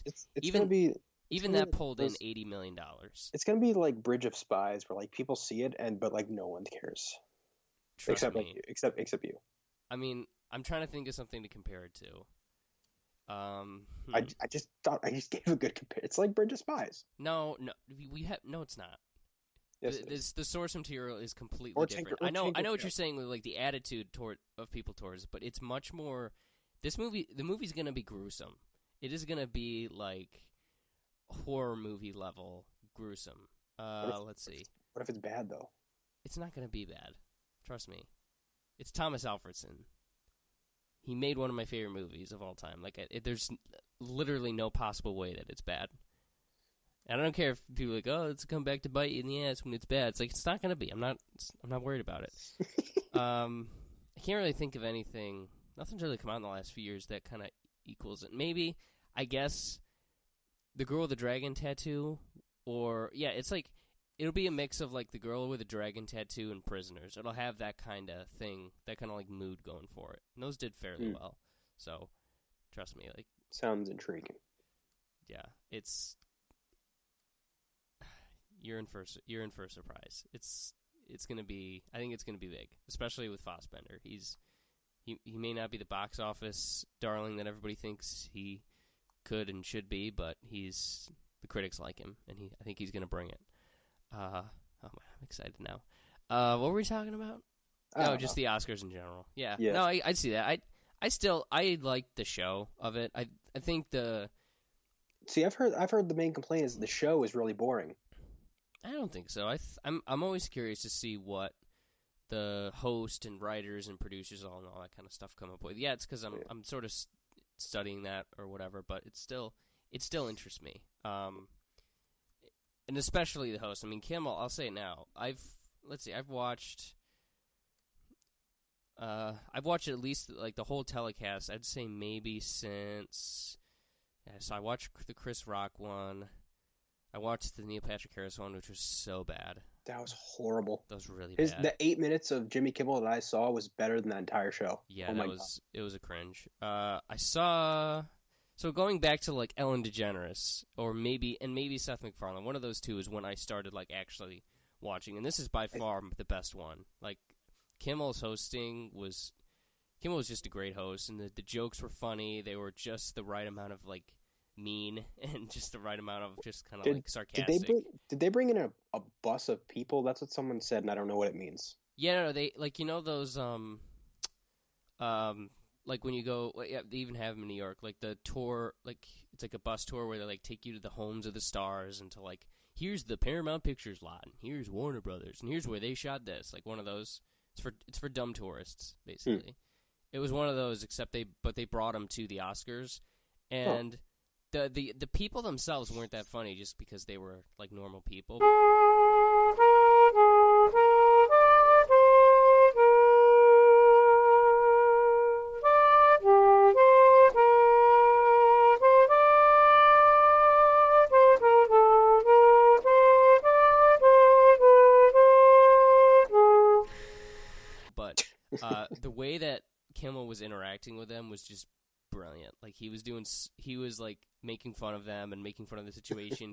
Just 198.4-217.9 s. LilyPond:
\new Staff \with { instrumentName = "saxophone" } { \time 4/4 \tempo 4 = 104 gis'2 ais'4 gis'4 | ais'4 d''4 c''4. ais'8~ | ais'1~ | ais'8 d''4 g'4 c''4 ais'8~ |
ais'2 c''8 d''4.~ | d''2 c''8 ais'8 a'4 | ais'4 c''4 d''4 c''4 | b'4 c''2 gis'4 | }